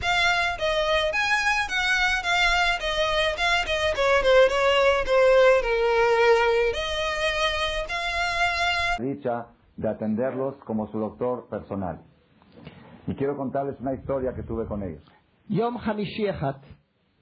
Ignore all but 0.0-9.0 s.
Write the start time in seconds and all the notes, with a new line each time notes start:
0.02 F5
0.58 D#5
1.12 G#5
1.68 F#5
2.23 F5
2.80 D#5
3.37 F5
3.66 D#5
3.95 C#5
4.22 C5
4.48 C#5
5.05 C5
5.62 A#4
6.73 D#5
7.88 F5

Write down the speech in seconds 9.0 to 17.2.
dicha de atenderlos como su doctor personal. Y quiero contarles una historia que tuve con ellos. Yom Hamishiachat.